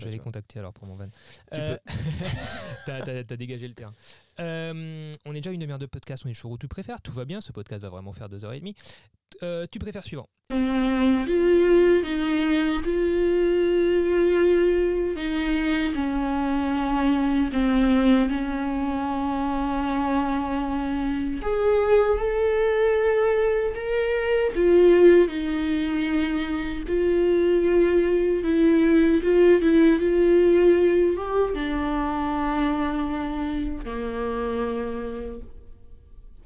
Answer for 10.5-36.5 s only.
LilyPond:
\new Staff \with { instrumentName = "viola" } { \time 4/4 \tempo 4 = 77 c'4 f'4 dis'4 f'4~ | f'2 dis'4 cis'4~ | cis'4 c'4 cis'2~ | cis'2 gis'4 a'4~ |
a'4 ais'4 f'4 dis'4~ | dis'4 f'2 e'4 | f'8 e'8 f'4. g'8 d'4~ | d'2 ais2 | }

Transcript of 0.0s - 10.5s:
Je vais les contacter alors pour mon van. Tu peux. t'as, dégagé le terrain. on est déjà une demi-heure de podcast, on est chaud où tu préfères, tout va bien, ce podcast va vraiment faire deux heures et demie. tu préfères suivant,